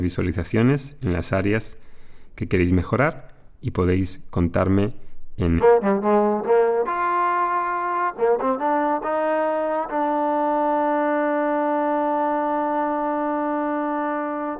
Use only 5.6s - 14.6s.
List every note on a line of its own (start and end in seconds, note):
5.60 5.81 A#3
5.81 6.01 G3
6.01 6.44 G#3
6.45 6.85 A#3
6.85 8.14 F4
8.17 8.39 A#3
8.41 8.58 C4
8.58 9.01 D4
9.03 9.89 D#4
9.89 14.59 D4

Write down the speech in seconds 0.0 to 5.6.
visualizaciones en las áreas que queréis mejorar y podéis contarme en